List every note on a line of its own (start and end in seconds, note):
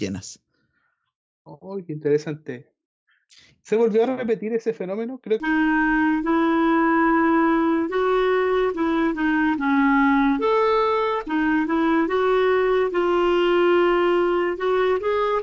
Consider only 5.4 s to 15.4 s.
5.40 6.23 D#4
6.23 7.88 E4
7.88 8.72 F#4
8.74 9.14 E4
9.14 9.56 D#4
9.57 10.39 C#4
10.39 11.22 A4
11.26 11.66 D#4
11.66 12.07 E4
12.07 12.90 F#4
12.91 14.57 F4
14.57 14.99 F#4
14.99 15.41 G#4